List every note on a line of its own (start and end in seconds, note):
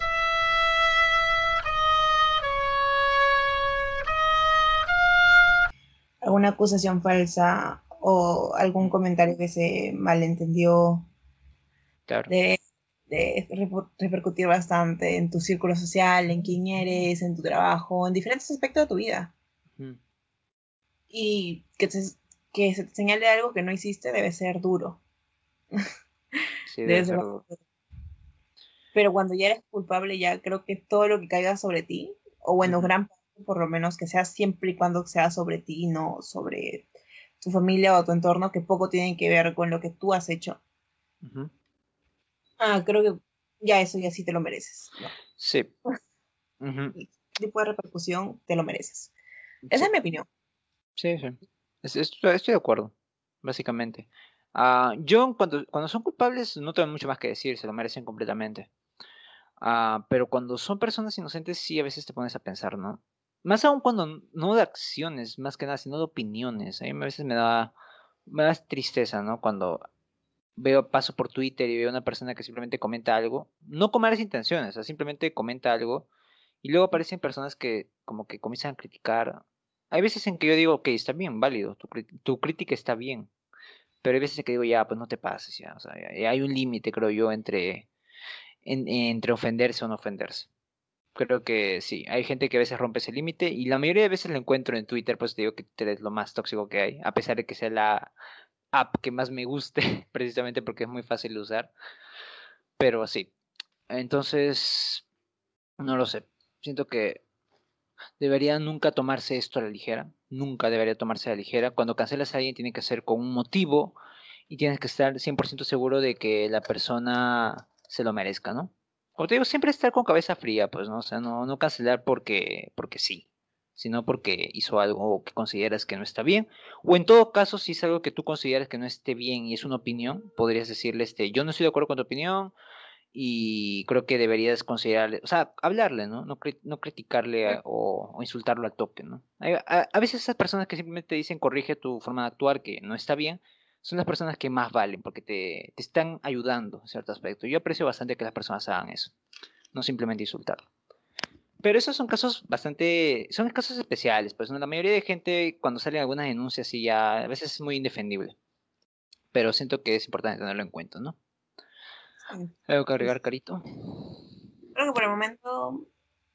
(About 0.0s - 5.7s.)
0.00 1.62 E5
1.64 2.42 D#5
2.42 4.04 C#5
4.05 4.86 D#5
4.86 5.68 F5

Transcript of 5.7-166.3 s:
alguna acusación falsa o algún comentario que se malentendió. Claro. Repercutir bastante en tu círculo social, en quién eres, en tu trabajo, en diferentes aspectos de tu vida. Ujú, Y que, te- que se te señale algo que no hiciste debe ser duro. Sí, Debe debe ser duro. Pero cuando ya eres culpable, ya creo que todo lo que caiga sobre ti, o bueno, Ujú. gran parte por lo menos, que sea siempre y cuando sea sobre ti y no sobre tu familia o tu entorno, que poco tienen que ver con lo que tú has hecho. Ujú. Ah, creo que ya eso ya sí te lo mereces. ¿no? Sí. Ese tipo de repercusión te lo mereces. Esa sí. es mi opinión. Sí, sí. Es- Estoy, estoy de acuerdo, básicamente. Ah, yo, cuando, cuando son culpables, no tengo mucho más que decir, se lo merecen completamente. Ah, pero cuando son personas inocentes, sí, a veces te pones a pensar, ¿no? Más aún cuando no de acciones, más que nada, sino de opiniones. A mí a veces me da, me da tristeza, ¿no? Cuando veo, paso por Twitter y veo una persona que simplemente comenta algo, no con malas intenciones, o sea, simplemente comenta algo, y luego aparecen personas que como que comienzan a criticar. Hay veces en que yo digo, ok, está bien, válido, tu, crítica está bien, pero hay veces en que digo, ya, pues no te pases, ya, o sea, hay un límite, creo yo, entre, en- entre ofenderse o no ofenderse. Creo que sí, hay gente que a veces rompe ese límite y la mayoría de veces lo encuentro en Twitter, pues te digo que Twitter es lo más tóxico que hay, a pesar de que sea la app que más me guste, precisamente porque es muy fácil de usar. Pero sí, entonces, no lo sé. Siento que debería nunca tomarse esto a la ligera, nunca debería tomarse a la ligera. Cuando cancelas a alguien tiene que ser con un motivo y tienes que estar 100% seguro de que la persona se lo merezca, ¿no? Como te digo, siempre estar con cabeza fría, pues, ¿no? O sea, no, no cancelar porque, porque sí, sino porque hizo algo que consideras que no está bien. O en todo caso, si es algo que tú consideras que no esté bien y es una opinión, podrías decirle, este, yo no estoy de acuerdo con tu opinión y creo que deberías considerarle, o sea, hablarle, ¿no? No, cri- no criticarle a- o, o insultarlo al toque, ¿no? A, a veces esas personas que simplemente dicen corrige tu forma de actuar que no está bien, son las personas que más valen porque te, te están ayudando en cierto aspecto. Yo aprecio bastante que las personas hagan eso, no simplemente insultarlo. Pero esos son casos bastante, son casos especiales, pues ¿no? la mayoría de gente cuando salen algunas denuncias sí ya a veces es muy indefendible. Pero siento que es importante tenerlo en cuenta, ¿no? Sí. ¿Algo que agregar, Carito? Creo que por el momento,